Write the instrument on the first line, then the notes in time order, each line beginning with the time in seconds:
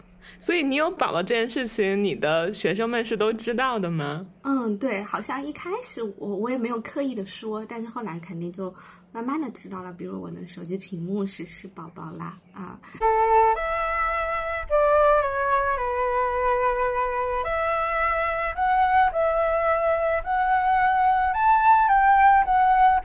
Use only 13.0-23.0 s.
flute
13.00 A4
13.55 E5
14.69 D5
15.22 C#5
15.77 B4
17.43 E5
18.55 F#5
19.11 E5
20.23 F#5
21.33 A5
21.88 G5
22.44 F#5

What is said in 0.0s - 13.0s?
所以你有宝宝这件事情，你的学生们是都知道的吗？嗯，对，好像一开始我我也没有刻意的说，但是后来肯定就慢慢的知道了。比如我的手机屏幕是是宝宝啦啊，